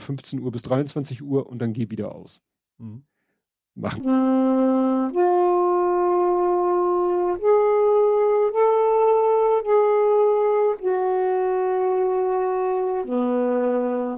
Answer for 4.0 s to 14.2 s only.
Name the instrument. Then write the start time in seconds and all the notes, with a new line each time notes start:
saxophone
4.00 C4
5.11 F4
7.38 G#4
8.51 A4
9.61 G#4
10.78 F#4
13.04 B3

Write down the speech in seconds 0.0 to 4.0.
15 Uhr bis 23 Uhr und dann geh wieder aus. Mhm. Machen